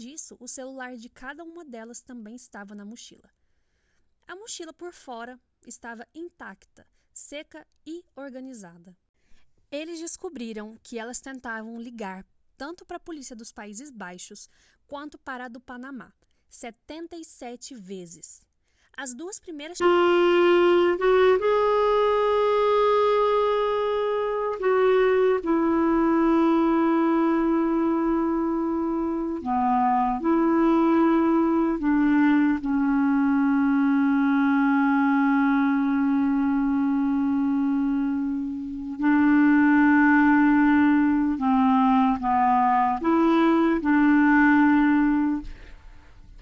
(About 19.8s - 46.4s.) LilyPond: \new Staff \with { instrumentName = "clarinet" } { \time 4/4 \tempo 4 = 75 f'4. fis'8 gis'2~ | gis'2 fis'4 e'4~ | e'1 | b4 e'2 d'4 |
cis'1~ | cis'1 | d'2. c'4 | b4 e'4 d'2 | }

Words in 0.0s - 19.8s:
disso, o celular de cada uma delas também estava na mochila. A mochila por fora estava intacta, seca e organizada. Eles descobriram que elas tentavam ligar tanto para a polícia dos Países Baixos quanto para a do Panamá, 77 vezes. As duas primeiras